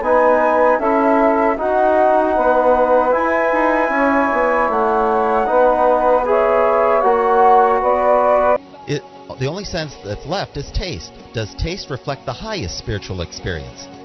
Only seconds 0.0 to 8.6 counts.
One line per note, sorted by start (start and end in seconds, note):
0.00 0.78 B3
0.00 0.82 D#4
0.00 0.78 B4
0.00 0.79 G#5
0.78 1.56 C#4
0.78 1.57 E4
0.78 1.56 A4
0.78 1.57 E5
1.57 3.11 D#4
1.57 2.36 D#4
1.57 2.35 F#4
1.57 3.12 F#5
2.36 3.14 B3
2.36 3.91 B4
3.11 5.44 E4
3.11 4.68 G#5
3.17 3.52 E4
3.52 3.89 D#4
3.89 4.28 C#4
3.89 5.47 C#5
4.32 4.69 B3
4.69 5.46 A3
4.69 6.26 F#5
5.46 7.03 B3
5.46 6.24 D#4
5.46 6.25 B4
6.25 7.02 G#4
6.25 7.80 C#5
6.25 7.00 E5
7.00 7.81 A#3
7.00 8.56 F#4
7.00 7.78 F#5
7.80 8.56 B3
7.80 8.56 B4
7.80 8.56 D5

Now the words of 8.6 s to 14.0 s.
it, the only sense that's left is taste. Does taste reflect the highest spiritual experience?